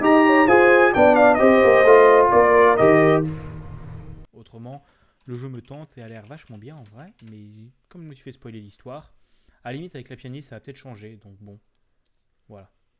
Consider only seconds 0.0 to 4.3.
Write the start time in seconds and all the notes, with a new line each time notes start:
0.00 D#4 G4 D#5 A#5
0.25 C#5
0.46 F4 G#4 C5 G#5
0.93 B3 D4 D5 G5
1.15 F5
1.34 C4 G4 C5 D#5
1.64 A#3
1.83 A3 F4
2.31 A#3 A#4 D5
2.76 D#3 G4 D#5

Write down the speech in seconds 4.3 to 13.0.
Autrement, le jeu me tente et a l'air vachement bien en vrai, mais comme je me suis fait spoiler l'histoire, à la limite avec la pianiste, ça va peut-être changer, donc bon. Voilà.